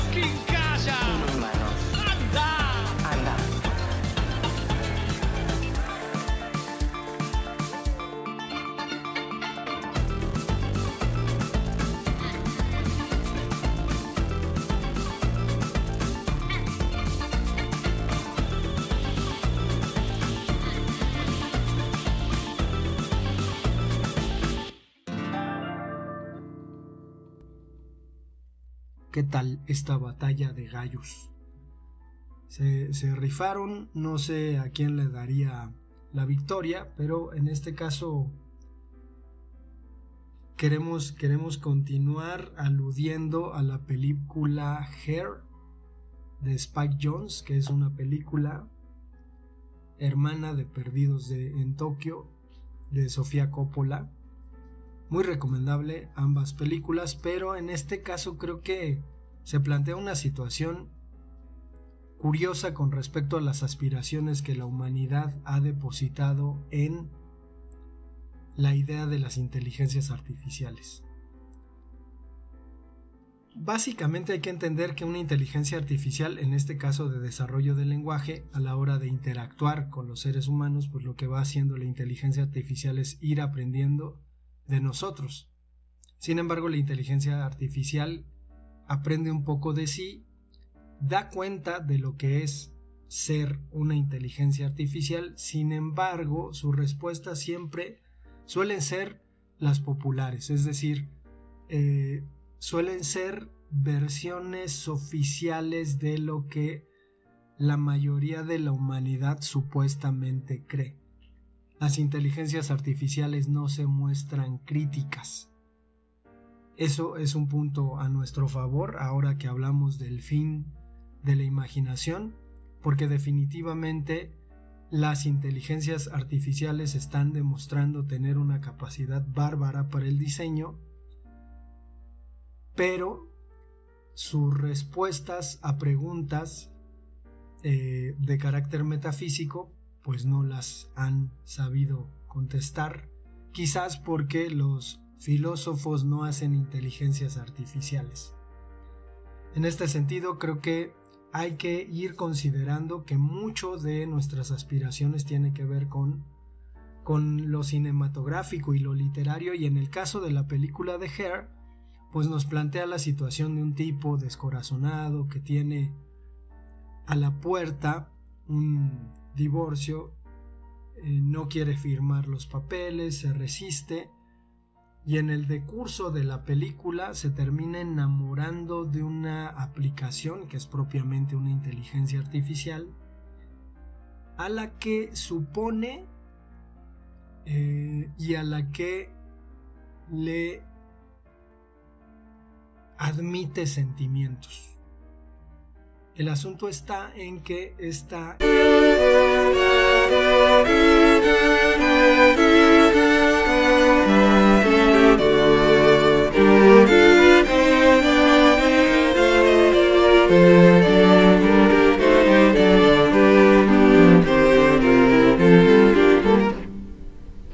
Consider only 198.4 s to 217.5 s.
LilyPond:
<<
  \new Staff \with { instrumentName = "violin" } { \time 4/4 \tempo 4 = 106 d''2 fis''4 d''4 | e''4 fis''4 g''4 e''4 | fis''2 e''2 | d''2 ais'4 f''4 |
g''2. f''8 dis''8 | d''4 c''4 d''4 ais'4 | c''4 d''4 b'4 g'4 | c''4 ais'4 a'4 g'8 a'16 ais'16 | }
  \new Staff \with { instrumentName = "violin" } { \time 4/4 a'4 b'4 cis''4 b'4 | a'2 b'4 a'4~ | a'4 b'2 a'8 g'8 | fis'2 g'4 a'8 b'8 |
c''4 d''4 c''2~ | c''8 ais'8 a'2~ a'8 g'8 | fis'8 g'8 a'4 g'4 d'4 | g'4 f'8 e'8 f'2 | }
  \new Staff \with { instrumentName = "viola" } { \time 4/4 fis'1 | e'4 d'2 e'4 | d'2. cis'4 | a2 d'8 ais8 f'4 |
dis'4 d'4 dis'4 f'4~ | f'2 d'2 | dis'4 d'2 b4 | c'2. d'8 ais8 | }
  \new Staff \with { instrumentName = "cello" } { \time 4/4 d'4 b4 ais4 b4 | cis'4 d'4 b4 cis'4 | d'4 b4 g4 a4 | d2 g4 d'4 |
c'4 b4 c'8 ais8 a4 | ais4 f4 fis4 g8 ais8 | a8 g8 fis8 d8 g4. f8 | dis8 d8 c4 f8 g8 ais8 g8 | }
>>